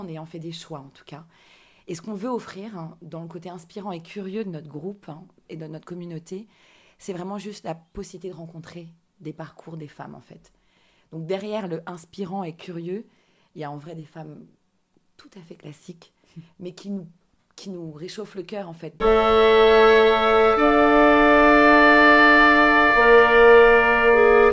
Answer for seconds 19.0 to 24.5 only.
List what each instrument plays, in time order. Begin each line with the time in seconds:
19.00 bassoon A3, clarinet A4, oboe C#5, flute E5
20.56 bassoon D4, oboe D5, flute F5
22.94 bassoon A#3, clarinet A#4
24.13 clarinet G#4